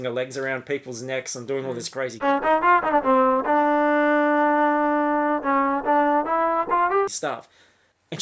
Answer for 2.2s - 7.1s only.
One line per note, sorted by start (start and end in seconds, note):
2.21 2.42 C#4
2.43 2.62 D#4
2.62 2.82 F4
2.83 2.91 D#4
2.91 3.02 D4
3.02 3.44 C4
3.45 5.42 D4
5.42 5.84 C#4
5.84 6.25 D4
6.25 6.67 E4
6.69 6.90 F4
6.90 7.07 G4